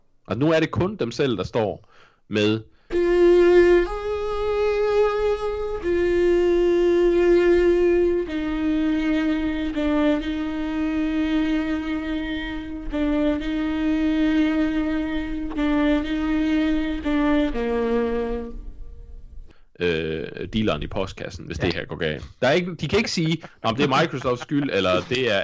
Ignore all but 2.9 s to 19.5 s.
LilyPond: \new Staff \with { instrumentName = "viola" } { \time 4/4 \tempo 4 = 123 f'2 gis'2~ | gis'2 f'2~ | f'2. dis'4~ | dis'2 d'4 dis'4~ |
dis'1~ | dis'8 d'4 dis'2~ dis'8~ | dis'2 d'4 dis'4~ | dis'4 d'4 ais2 | }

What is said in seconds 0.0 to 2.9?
Altså nu er det kun dem selv, der står med